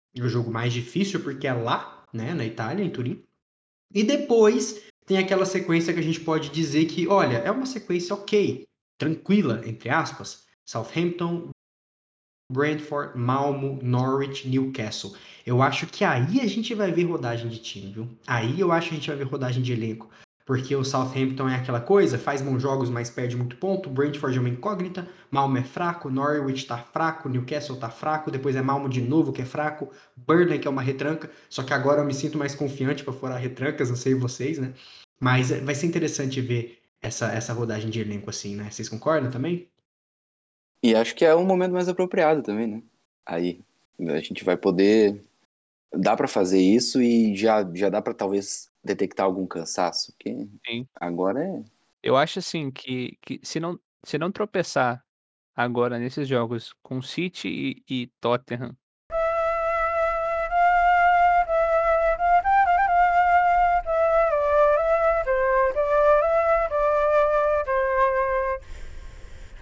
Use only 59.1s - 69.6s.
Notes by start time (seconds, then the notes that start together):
59.10 E5
60.49 F5
61.46 E5
62.17 F5
62.43 G5
62.66 F5
62.77 G5
62.87 F5
63.85 E5
64.30 D5
64.76 E5
65.26 C5
65.75 D5
66.21 E5
66.69 D5
67.66 C5